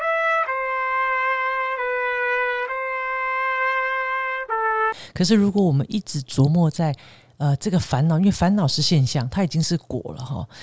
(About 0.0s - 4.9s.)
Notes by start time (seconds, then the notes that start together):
0.00 E5
0.47 C5
1.77 B4
2.67 C5
4.49 A4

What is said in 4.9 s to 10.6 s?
可是如果我们一直琢磨在呃这个烦恼，因为烦恼是现象，它已经是果了哈，